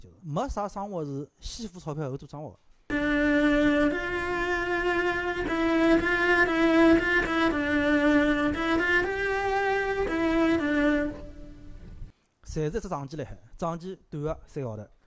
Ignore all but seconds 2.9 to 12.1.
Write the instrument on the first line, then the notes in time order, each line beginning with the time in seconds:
cello
2.90 D4
3.91 F4
5.48 E4
5.99 F4
6.46 E4
6.98 F4
7.25 E4
7.51 D4
8.54 E4
8.79 F4
9.04 G4
10.07 E4
10.59 D4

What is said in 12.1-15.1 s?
侪是一只账期辣海，账期短个三个号头，